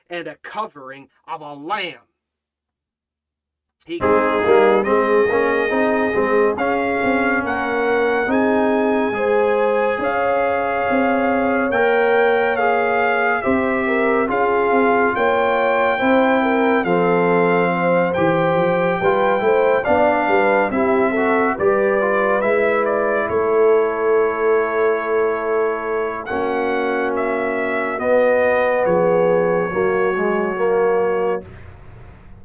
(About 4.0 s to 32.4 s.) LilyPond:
<<
  \new Staff \with { instrumentName = "trumpet" } { \time 4/4 \tempo 4 = 70 gis'4 dis''2 f''4 | fis''4 gis''2 f''4~ | f''4 g''4 f''4 e''4 | f''4 g''2 f''4~ |
f''8 g''2 f''4 e''8~ | e''8 d''4 e''8 d''8 cis''4.~ | cis''2 fis''4 e''4 | dis''4 cis''2. | }
  \new Staff \with { instrumentName = "horn" } { \time 4/4 dis'4 gis'2. | ais'4 gis'4 c''4 cis''4~ | cis''2. c''8 ais'8 | gis'4 cis''4 c''8 ais'8 a'4 |
c''4. b'8 c''8 d''8 b'8 g'8 | a'8 b'2 a'4.~ | a'2 fis'2~ | fis'4 gis'4 fis'2 | }
  \new Staff \with { instrumentName = "trombone" } { \time 4/4 c'8 ais8 c'8 cis'8 dis'8 c'8 cis'4~ | cis'4 dis'4 gis'2~ | gis'4 ais'4 gis'4 g'4 | f'2 e'4 c'4~ |
c'8 g'4 f'8 e'8 d'4 e'8 | fis'8 g'8 f'8 e'2~ e'8~ | e'2 cis'2 | b2 ais8 gis8 ais4 | }
  \new Staff \with { instrumentName = "tuba" } { \time 4/4 gis8 g8 gis8 ais8 c'8 gis8 cis'8 c'8 | ais4 c'4 gis4 cis'4 | c'4 ais2 c'4 | cis'8 c'8 ais4 c'4 f4~ |
f8 e8 f8 g8 a8 b8 g8 c'8~ | c'8 g4 gis4 a4.~ | a2 ais2 | b4 f4 fis2 | }
>>